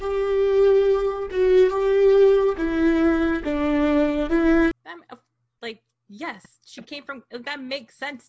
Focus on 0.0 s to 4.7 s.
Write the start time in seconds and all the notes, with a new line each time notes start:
0.00 G4
1.31 F#4
1.69 G4
2.57 E4
3.44 D4
4.29 E4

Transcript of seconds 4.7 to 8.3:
I'm like, yes, she came from. That makes sense